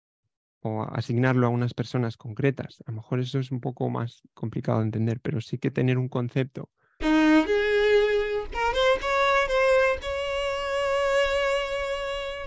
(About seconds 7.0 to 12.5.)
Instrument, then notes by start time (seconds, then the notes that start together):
violin
7.01 D#4
7.46 G#4
8.53 A#4
8.73 C5
9.01 C#5
9.47 C5
10.02 C#5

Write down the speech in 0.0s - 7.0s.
o asignarlo a unas personas concretas. A lo mejor eso es un poco más complicado de entender, pero sí que tener un concepto